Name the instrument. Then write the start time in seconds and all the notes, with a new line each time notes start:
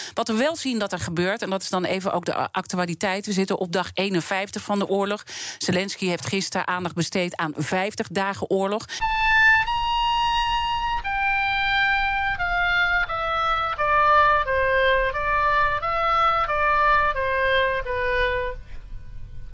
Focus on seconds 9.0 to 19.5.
oboe
9.00 A5
9.65 A#5
11.04 G5
12.38 F5
13.08 E5
13.77 D5
14.45 C5
15.13 D5
15.81 E5
16.48 D5
17.14 C5
17.85 B4